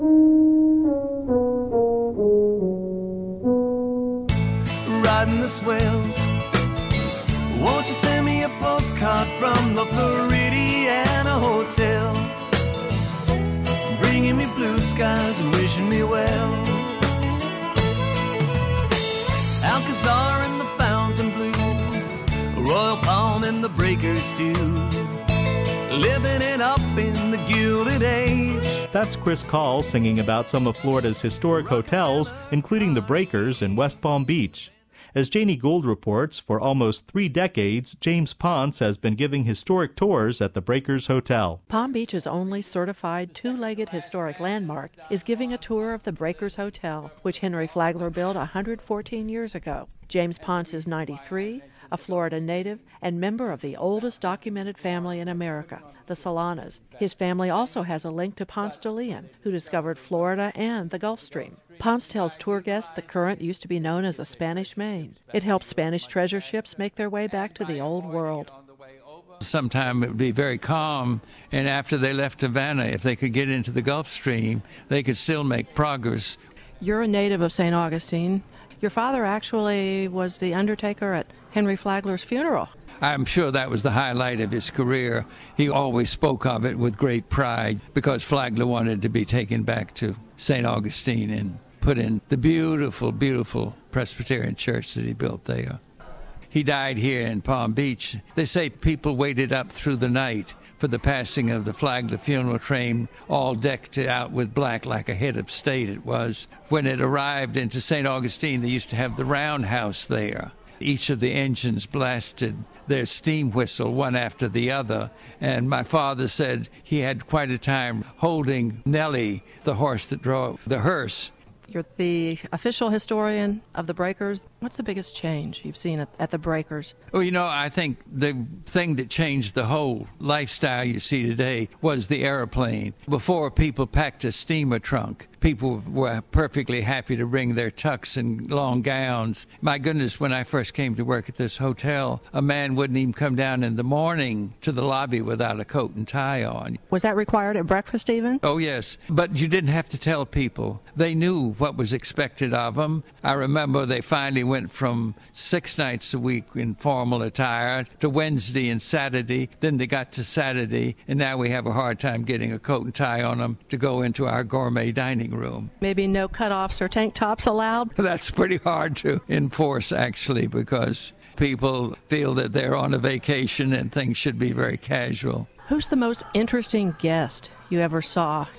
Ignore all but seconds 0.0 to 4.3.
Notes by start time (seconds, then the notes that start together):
0.00 D#4
0.84 C#4
1.27 B3
1.71 A#3
2.17 G#3
2.58 F#3
3.43 B3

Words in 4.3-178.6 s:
riding the swells. Won't you send me a postcard from the Floridiana Hotel? Bringing me blue skies and wishing me well. Alcazar and the Fontainebleau, Royal Palm and the breakers too living it up in the Gilded Age. That's Chris Kahl singing about some of Florida's historic hotels, including the Breakers in West Palm Beach. As Janie Gould reports, for almost three decades, James Ponce has been giving historic tours at the Breakers Hotel. Palm Beach's only certified two legged historic landmark is giving a tour of the Breakers Hotel, which Henry Flagler built 114 years ago. James Ponce is 93, a Florida native and member of the oldest documented family in America, the Solanas. His family also has a link to Ponce de Leon, who discovered Florida and the Gulf Stream. Ponce tells tour guests the current used to be known as the Spanish Main. It helped Spanish treasure ships make their way back to the Old World. Sometime it would be very calm, and after they left Havana, if they could get into the Gulf Stream, they could still make progress. You're a native of St. Augustine. Your father actually was the undertaker at Henry Flagler's funeral. I'm sure that was the highlight of his career. He always spoke of it with great pride because Flagler wanted to be taken back to St. Augustine and put in the beautiful, beautiful Presbyterian church that he built there. He died here in Palm Beach. They say people waited up through the night for the passing of the Flagler funeral train, all decked out with black like a head of state it was. When it arrived into St. Augustine, they used to have the roundhouse there. Each of the engines blasted their steam whistle one after the other. And my father said he had quite a time holding Nellie, the horse that drove the hearse, you're the official historian of the Breakers. What's the biggest change you've seen at, at, the Breakers? Well, you know, I think the thing that changed the whole lifestyle you see today was the airplane. Before, people packed a steamer trunk people were perfectly happy to bring their tux and long gowns. My goodness, when I first came to work at this hotel, a man wouldn't even come down in the morning to the lobby without a coat and tie on. Was that required at breakfast even? Oh, yes. But you didn't have to tell people. They knew what was expected of them. I remember they finally went from six nights a week in formal attire to Wednesday and Saturday. Then they got to Saturday, and now we have a hard time getting a coat and tie on them to go into our gourmet dining room. Maybe no cutoffs or tank tops allowed? That's pretty hard to enforce, actually, because people feel that they're on a vacation and things should be very casual. Who's the most interesting guest you ever saw?